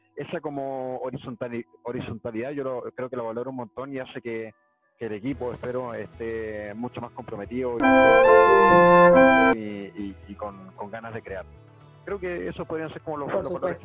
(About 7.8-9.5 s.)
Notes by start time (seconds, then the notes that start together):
7.80 C4 E4 C5 G5
8.04 A#3
8.23 A3 F4 A5
8.47 G3 A#4
8.68 F3 C5
9.12 C4 E4 G5
9.36 A#4